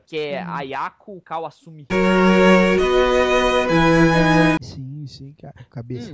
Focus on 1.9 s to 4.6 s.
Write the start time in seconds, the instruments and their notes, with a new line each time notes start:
1.90 cello F#3, viola F#4, violin A#4 C#5
2.78 cello B3, violin B4 D#5
3.69 cello E3, viola E4, violin G#5
4.13 viola D#4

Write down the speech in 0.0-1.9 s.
Que é Ayako Kawasumi.